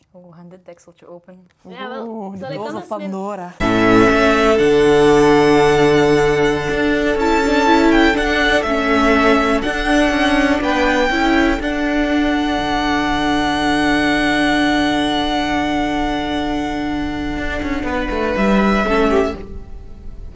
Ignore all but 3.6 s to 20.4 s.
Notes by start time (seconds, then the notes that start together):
3.60 A2 C#4 A4 E5
4.09 A3
4.57 D3 D4 F#5
6.69 D4
7.15 C#4 E4 A5
7.45 D4
7.66 E4
7.91 G5
8.13 D4 F#5
8.62 A3 C#4 E5
9.62 D4 F#5
10.10 C#4
10.60 B3 B4 G5
11.10 C#4 E4 A4
11.60 D4 F#5
12.58 D3
17.36 D4
17.62 C#4
17.83 B3 B4
18.10 A3
18.36 G3 E5
18.84 A3 C#4 A4
19.09 G4